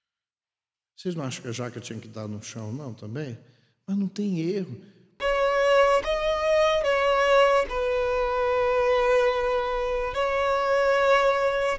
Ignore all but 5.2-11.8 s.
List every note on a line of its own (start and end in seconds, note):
5.20 6.02 C#5
6.04 6.83 D#5
6.83 7.65 C#5
7.69 10.14 B4
10.14 11.78 C#5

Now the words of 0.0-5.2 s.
Vocês não acham que a jaca tinha que dar no chão, não, também? Mas não tem erro.